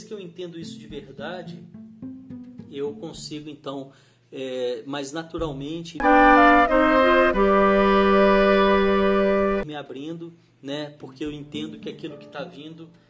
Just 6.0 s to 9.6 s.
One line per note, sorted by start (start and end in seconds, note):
6.00 6.66 B3
6.00 6.66 D4
6.00 6.68 D5
6.00 6.36 G5
6.36 6.67 F5
6.67 7.33 C4
6.67 7.00 D#4
6.67 7.33 C5
6.67 7.33 D#5
7.01 7.34 F4
7.33 9.63 G3
7.33 9.63 G4
7.33 9.63 B4
7.33 9.63 D5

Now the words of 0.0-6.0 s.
que eu entendo isso de verdade, eu consigo então é, mais naturalmente